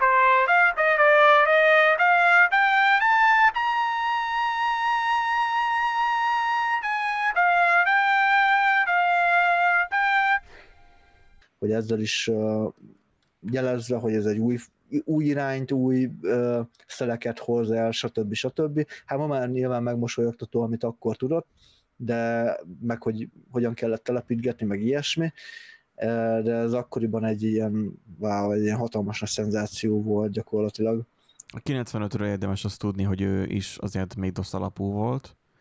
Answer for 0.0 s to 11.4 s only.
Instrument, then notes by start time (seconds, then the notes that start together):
trumpet
0.00 C5
0.47 F5
0.77 D#5
0.97 D5
1.46 D#5
1.98 F5
2.51 G5
3.00 A5
3.54 A#5
6.82 G#5
7.35 F5
7.85 G5
8.86 F5
9.91 G5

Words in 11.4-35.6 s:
hogy ezzel is uh, jelezve, hogy ez egy új, új irányt, új uh, szeleket hoz el, stb. stb. Hát ma már nyilván megmosolyogtató, amit akkor tudott, de meg hogy hogyan kellett telepítgetni, meg ilyesmi, de ez akkoriban egy ilyen, wow, egy ilyen hatalmas szenzáció volt gyakorlatilag. A 95-ről érdemes azt tudni, hogy ő is azért még DOS alapú volt,